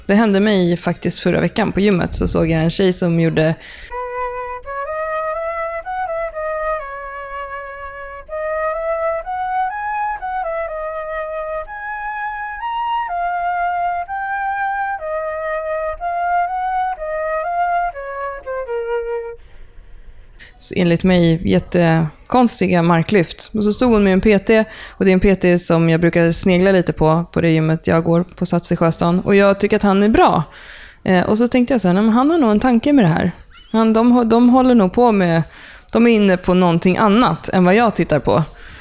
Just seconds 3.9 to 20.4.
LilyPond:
\new Staff \with { instrumentName = "flute" } { \time 4/4 \tempo 4 = 124 b'4. cis''8 dis''4 e''4 | fis''8 e''8 dis''4 cis''2~ | cis''4 dis''4 e''4 fis''4 | gis''4 fis''8 e''8 dis''2 |
gis''2 ais''4 f''4~ | f''4 g''2 dis''4~ | dis''4 f''4 fis''4 dis''4 | f''4 cis''4 c''8 ais'4. | }